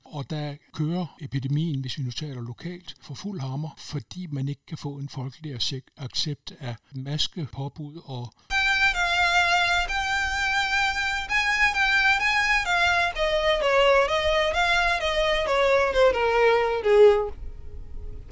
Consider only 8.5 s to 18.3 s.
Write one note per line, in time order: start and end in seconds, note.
8.50 8.94 G5
8.94 9.87 F5
9.88 11.28 G5
11.29 11.73 G#5
11.73 12.19 G5
12.19 12.65 G#5
12.65 13.11 F5
13.15 13.61 D#5
13.61 14.08 C#5
14.08 14.53 D#5
14.53 15.00 F5
15.00 15.46 D#5
15.46 15.93 C#5
15.93 16.13 C5
16.13 16.82 A#4
16.82 17.29 G#4